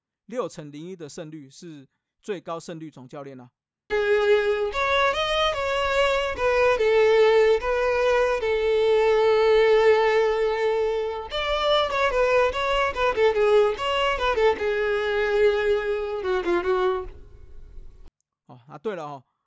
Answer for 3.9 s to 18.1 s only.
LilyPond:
\new Staff \with { instrumentName = "violin" } { \time 4/4 \tempo 4 = 146 gis'2 cis''4 dis''4 | cis''2 b'4 a'4~ | a'4 b'2 a'4~ | a'1~ |
a'2 d''4. cis''8 | b'4 cis''4 b'8 a'8 gis'4 | cis''4 b'8 a'8 gis'2~ | gis'2 fis'8 f'8 fis'4 | }